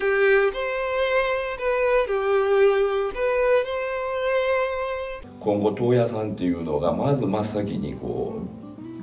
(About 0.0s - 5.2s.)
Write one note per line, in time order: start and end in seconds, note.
0.00 0.51 G4
0.53 1.57 C5
1.58 2.07 B4
2.07 3.11 G4
3.14 3.64 B4
3.64 5.21 C5